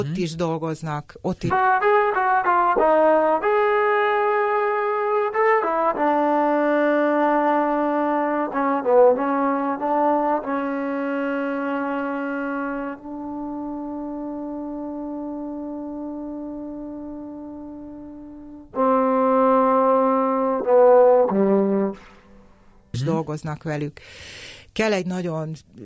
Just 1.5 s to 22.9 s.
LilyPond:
\new Staff \with { instrumentName = "trombone" } { \time 4/4 \tempo 4 = 94 fis'8 gis'8 fis'8 f'8 dis'4 gis'4~ | gis'2 a'8 e'8 d'4~ | d'2. cis'8 b8 | cis'4 d'4 cis'2~ |
cis'2 d'2~ | d'1~ | d'2. c'4~ | c'2 b4 g4 | }